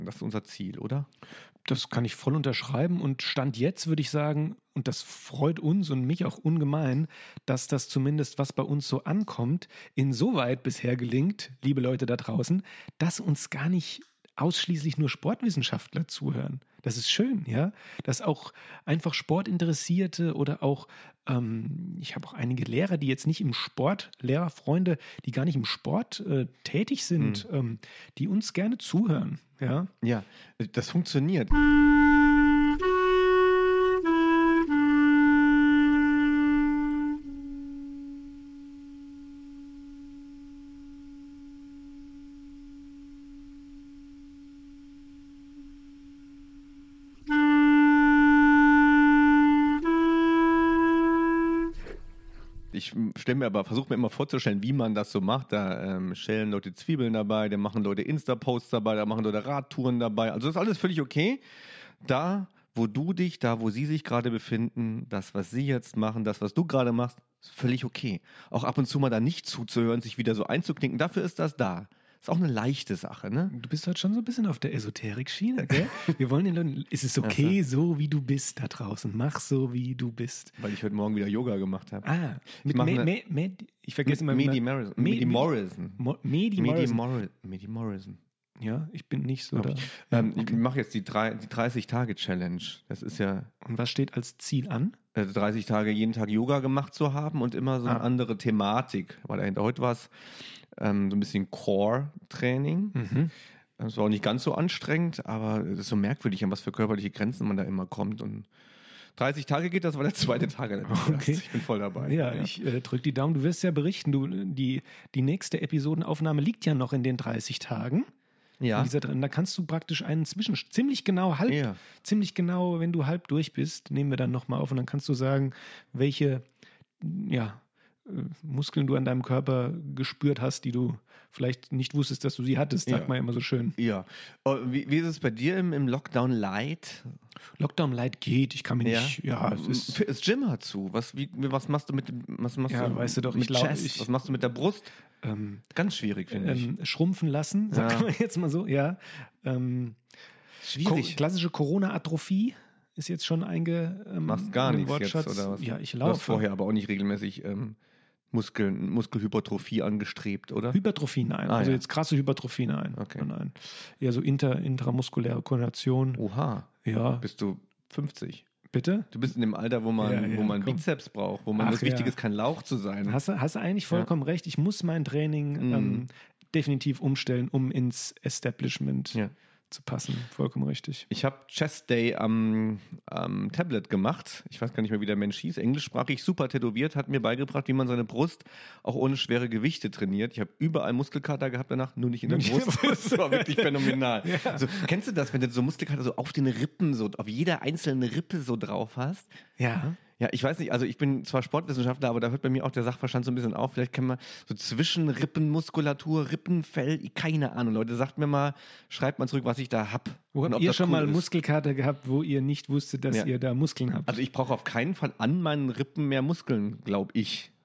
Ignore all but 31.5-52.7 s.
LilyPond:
\new Staff \with { instrumentName = "clarinet" } { \time 4/4 \tempo 4 = 95 d'2 fis'2 | e'4 d'2.~ | d'4 cis'2.~ | cis'1~ |
cis'1~ | cis'1~ | cis'4 d'2.~ | d'4 e'2. | }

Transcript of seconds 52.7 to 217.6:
Ich stelle mir aber, versuche mir immer vorzustellen, wie man das so macht. Da ähm, stellen Leute Zwiebeln dabei, da machen Leute Insta-Posts dabei, da machen Leute Radtouren dabei. Also das ist alles völlig okay. Da wo du dich, da wo sie sich gerade befinden, das, was sie jetzt machen, das, was du gerade machst, ist völlig okay. Auch ab und zu mal da nicht zuzuhören, sich wieder so einzuknicken, dafür ist das da. Ist auch eine leichte Sache, ne? Du bist halt schon so ein bisschen auf der Esoterik-Schiene, gell? Wir wollen den Leuten, ist es okay, so wie du bist da draußen? Mach so, wie du bist. Weil ich heute Morgen wieder Yoga gemacht habe. Ah, mit ich, me, me, me, ich vergesse immer. Medi Morrison. Medi Morrison. Medi Morrison. Medi Morrison. Ja, ich bin nicht so da. Ich, ähm, okay. ich mache jetzt die, drei, die 30-Tage-Challenge. Das ist ja. Und was steht als Ziel an? Also 30 Tage jeden Tag Yoga gemacht zu haben und immer so eine ah. andere Thematik. Weil dahinter heute war es ähm, so ein bisschen Core-Training. Mhm. Das war auch nicht ganz so anstrengend, aber es ist so merkwürdig, an was für körperliche Grenzen man da immer kommt. Und 30 Tage geht, das war der zweite Tag. der Okay. Ich bin voll dabei. Ja, ich äh, drück die Daumen. Du wirst ja berichten. Du, die, die nächste Episodenaufnahme liegt ja noch in den 30 Tagen. Ja. In dieser drin. Da kannst du praktisch einen Zwischen, ziemlich genau halb, Ja. ziemlich genau, wenn du halb durch bist, nehmen wir dann nochmal auf und dann kannst du sagen, welche, ja, Muskeln du an deinem Körper gespürt hast, die du vielleicht nicht wusstest, dass du sie hattest, sagt Ja. man immer so schön. Ja. Oh, wie, wie ist es bei dir im, im Lockdown Light? Lockdown Light geht, ich kann mir Ja. nicht, ja, es ist, Das Gym hat zu. Was, wie, was machst du mit dem, was machst Ja, du weißt du doch, mit ich glaub, Chest? ich- was machst du mit der Brust? ähm, Ganz schwierig, finde ich. ähm, schrumpfen lassen, sagt Ja. man jetzt mal so, ja. Ähm, Schwierig. Ko klassische Corona-Atrophie ist jetzt schon einge, ähm, Machst gar nichts jetzt, Wortschatz. oder was? Ja, ich Du hast laufe. vorher aber auch nicht regelmäßig ähm, Muskeln, Muskelhypertrophie angestrebt, oder? Hypertrophie, nein. Ah, also ja. jetzt krasse Hypertrophie, nein. Okay. Nein. Eher so inter, intramuskuläre Koordination. Oha. Ja, Bist du 50? bitte? Du bist in dem Alter, wo man, Ja, ja, wo man komm. Bizeps braucht, wo man Ach, das wichtig ja. ist, kein Lauch zu sein. Hast du hast eigentlich vollkommen recht. Ich muss mein Training ähm, definitiv umstellen, um ins Establishment. Ja. Zu passen. Vollkommen richtig. Ich habe Chest Day am, am Tablet gemacht. Ich weiß gar nicht mehr, wie der Mensch hieß. Englischsprachig, super tätowiert, hat mir beigebracht, wie man seine Brust auch ohne schwere Gewichte trainiert. Ich habe überall Muskelkater gehabt danach, nur nicht in der Brust. Das war wirklich phänomenal. Also, kennst du das, wenn du so Muskelkater so auf den Rippen, so auf jeder einzelnen Rippe so drauf hast? Ja. Ja, ich weiß nicht, also ich bin zwar Sportwissenschaftler, aber da hört bei mir auch der Sachverstand so ein bisschen auf. Vielleicht kann man so zwischen Rippenmuskulatur, Rippenfell, keine Ahnung, Leute, sagt mir mal, schreibt mal zurück, was ich da hab. Wo habt ob ihr schon cool mal ist. Muskelkater gehabt, wo ihr nicht wusstet, dass Ja. ihr da Muskeln habt? Also ich brauche auf keinen Fall an meinen Rippen mehr Muskeln, glaube ich.